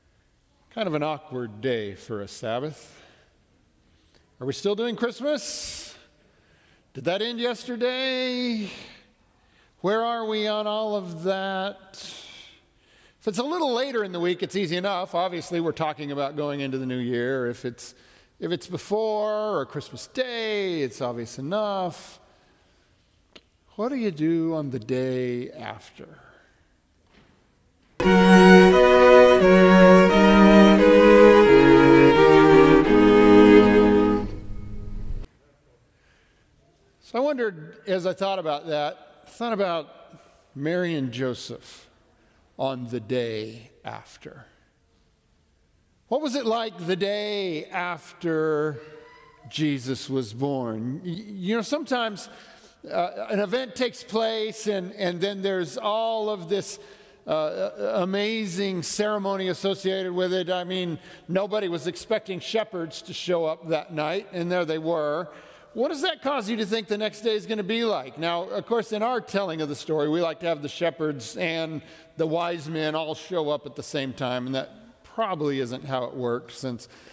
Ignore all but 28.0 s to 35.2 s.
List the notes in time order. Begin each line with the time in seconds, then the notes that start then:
28.00 F#3 F#4 A#4 F#5
28.71 B3 B4 D#5
29.39 F#3 A#4 C#5
30.09 G3 D#4 D#5
30.77 G#3 G#4 B4
31.43 C#3 E4 A#4
32.14 D#3 D#4 G4
32.50 C#4
32.84 G#2 B3 D#4 G#4